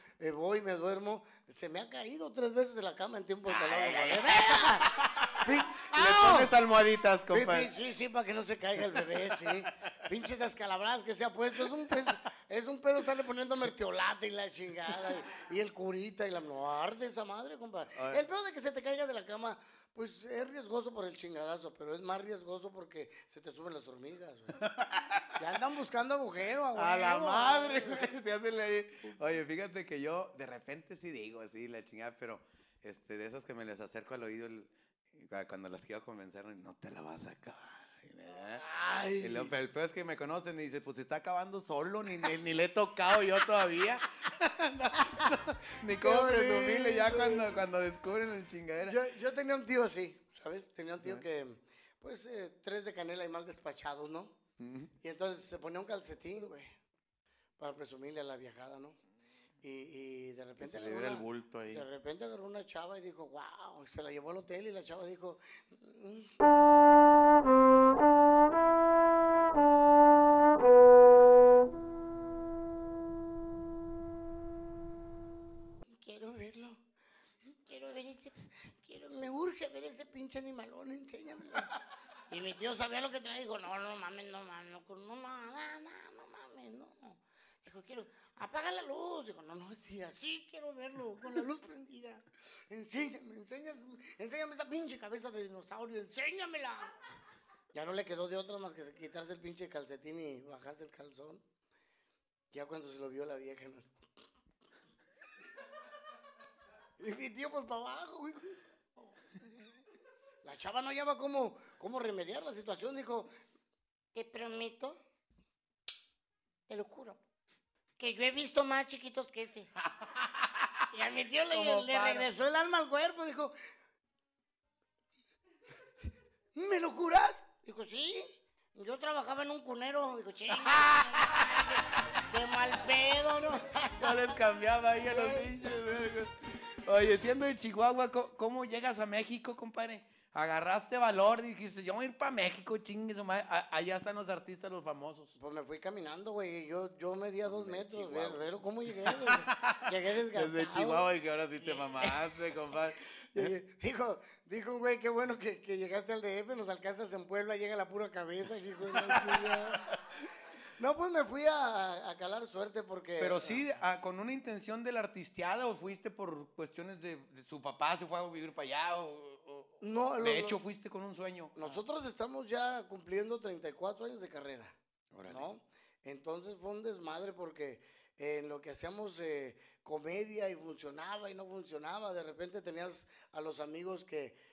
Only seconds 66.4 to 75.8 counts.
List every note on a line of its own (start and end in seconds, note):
66.40 67.43 D4
67.43 67.96 C4
67.99 68.51 D4
68.51 69.54 E4
69.54 70.59 D4
70.61 71.65 B3
71.65 75.83 E4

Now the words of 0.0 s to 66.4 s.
eh, voy, me duermo, se me ha caído tres veces de la cama en tiempo de calor. Le pones almohaditas, compadre. Sí, sí, para que no se caiga el bebé, sí. Pinches descalabradas que se ha puesto. Es un, pedo, es un pedo estarle poniendo mertiolate y la chingada. Y, el curita y la... No arde esa madre, compadre. El pedo de que se te caiga de la cama pues es riesgoso por el chingadazo, pero es más riesgoso porque se te suben las hormigas, Ya andan buscando agujero, agujero. A la madre, güey. Oye, fíjate que yo de repente sí digo así, la chingada, pero este, de esas que me les acerco al oído cuando las quiero convencer, no te la vas a acabar. Ay. el peor es que me conocen y dicen, pues se está acabando solo, ni, ni, le he tocado yo todavía. ni cómo presumirle ya cuando, cuando descubren el chingadera. Yo, yo tenía un tío así. ¿sabes? Tenía un tío que, pues, eh, tres de canela y mal despachados, ¿no? Y entonces se ponía un calcetín, güey, para presumirle a la viajada, ¿no? Y, y de repente se le viera el una- bulto ahí. De repente agarró una chava y dijo, wow, se la llevó al hotel y la chava dijo, "Mm,